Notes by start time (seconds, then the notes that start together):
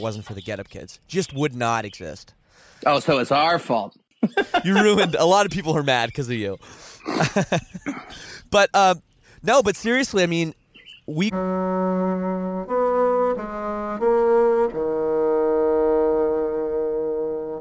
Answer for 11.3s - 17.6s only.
11.31 F#3
12.67 B3
13.36 G#3
13.99 A#3
14.73 D#3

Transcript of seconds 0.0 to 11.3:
wasn't for the Get Up Kids. Just would not exist. Oh, so it's our fault. You ruined a lot of people are mad because of you. but uh, no, but seriously, I mean, we